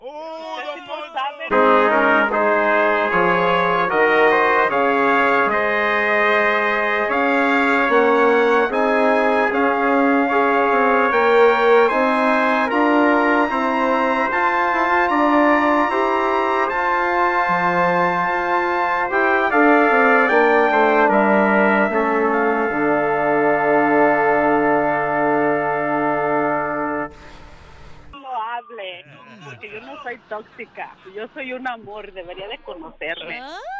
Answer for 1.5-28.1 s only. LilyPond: <<
  \new Staff \with { instrumentName = "trumpet" } { \time 4/4 \tempo 4 = 75 gis'8 ais'8 c''4 cis''4 dis''4 | f''4 dis''2 f''4 | fis''4 gis''4 f''2 | g''4 gis''4 ais''2 |
a''4 ais''2 a''4~ | a''2 g''8 f''4 g''8~ | g''8 e''4. f''2~ | f''1 | }
  \new Staff \with { instrumentName = "trumpet" } { \time 4/4 dis'4 gis'2 ais'8 c''8 | cis''4 c''2 cis''4~ | cis''4 gis'2 cis''4~ | cis''4 c''4 ais'4 c''4~ |
c''4 d''4 c''2~ | c''2~ c''8 d''4. | c''8 ais'4 a'2~ a'8~ | a'1 | }
  \new Staff \with { instrumentName = "trombone" } { \time 4/4 c'8 cis'8 dis'4 f'4 fis'4 | gis'1 | cis'4 dis'4 cis'4 gis'4 | ais'4 dis'4 f'4 c'4 |
f'2 g'4 f'4~ | f'2 g'8 a'4 d'8~ | d'4. cis'4 d'4.~ | d'1 | }
  \new Staff \with { instrumentName = "bassoon" } { \time 4/4 gis2 f4 dis4 | cis4 gis2 cis'4 | ais4 c'4 cis'4. c'8 | ais4 c'4 d'4 e'4 |
f'8 e'16 f'16 d'4 e'4 f'4 | f4 f'4 e'8 d'8 c'8 ais8 | a8 g4 a4 d4.~ | d1 | }
>>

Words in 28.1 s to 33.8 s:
no hable. Porque yo no soy tóxica. Yo soy un amor. Debería de conocerme.